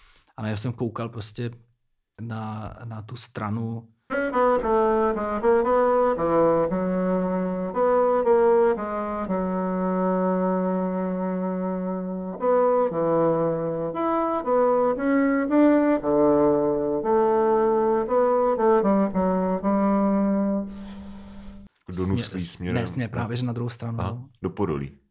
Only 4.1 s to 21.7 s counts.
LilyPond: \new Staff \with { instrumentName = "bassoon" } { \time 4/4 \tempo 4 = 116 cis'8 b8 a4 gis8 ais8 b4 | e4 fis2 b4 | ais4 gis4 fis2~ | fis1 |
b4 e2 e'4 | b4 cis'4 d'4 d4~ | d4 a2 b4 | a8 g8 fis4 g2 | }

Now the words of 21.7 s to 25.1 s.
Jako do Nuslí směrem. Ne, směr, právě, že na druhou stranu. Aha, do Podolí.